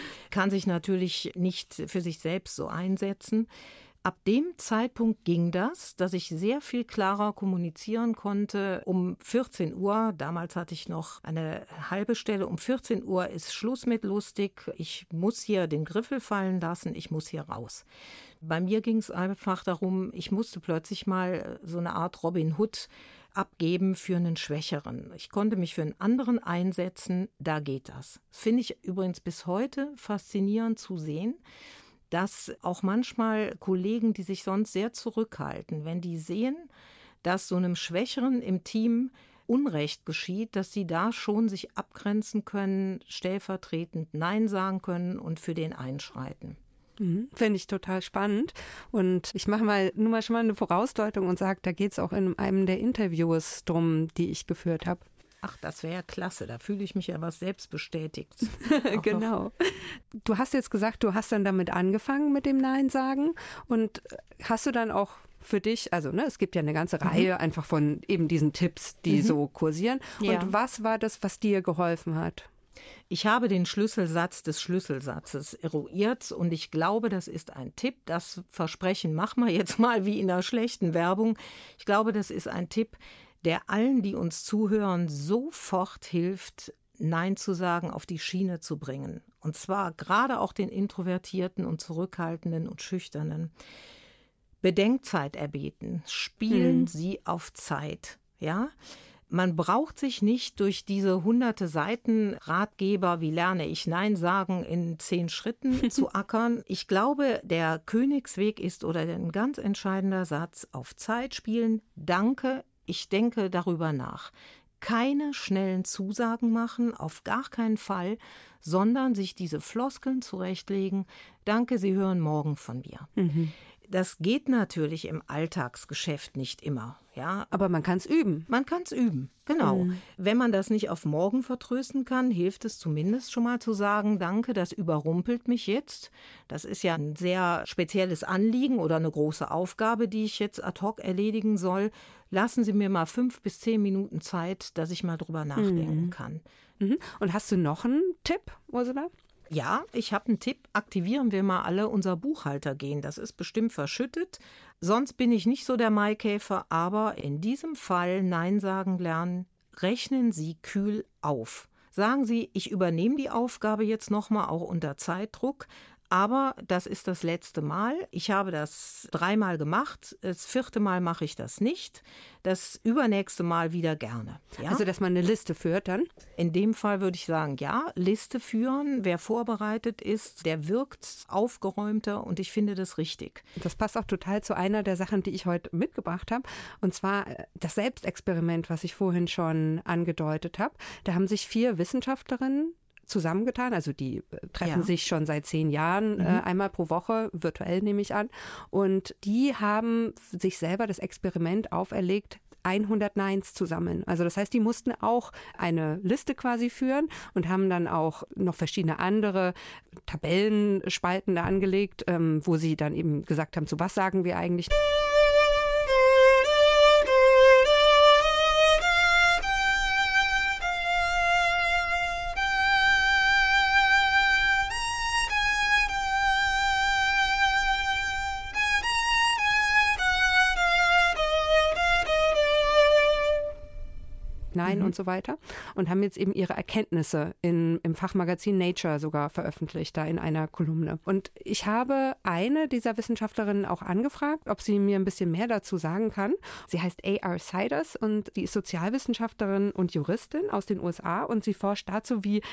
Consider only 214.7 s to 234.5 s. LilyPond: \new Staff \with { instrumentName = "violin" } { \time 4/4 \tempo 4 = 102 d''2 c''4 d''4 | c''4 d''4 dis''4 f''4 | g''2 f''2~ | f''4 g''2.~ |
g''4 ais''4 gis''4 g''4~ | g''2.~ g''8 gis''8 | ais''4 gis''4 fis''4 f''4 | dis''4 f''8 dis''8 d''2 | }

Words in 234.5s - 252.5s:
Nein mhm. und so weiter. Und haben jetzt eben ihre Erkenntnisse in, im Fachmagazin Nature sogar veröffentlicht, da in einer Kolumne. Und ich habe eine dieser Wissenschaftlerinnen auch angefragt, ob sie mir ein bisschen mehr dazu sagen kann. Sie heißt A.R. Siders und sie ist Sozialwissenschaftlerin und Juristin aus den USA und sie forscht dazu, wie